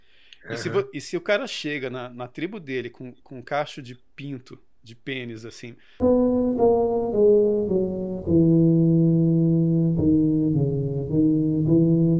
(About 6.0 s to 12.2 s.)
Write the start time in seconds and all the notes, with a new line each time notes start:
6.00 B3
6.58 A#3
7.12 G#3
7.68 F#3
8.27 E3
9.98 D#3
10.53 C#3
11.09 D#3
11.67 E3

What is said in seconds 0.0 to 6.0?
E, se, e se o cara chega na, na tribo dele com, com um cacho de pinto, de pênis, assim,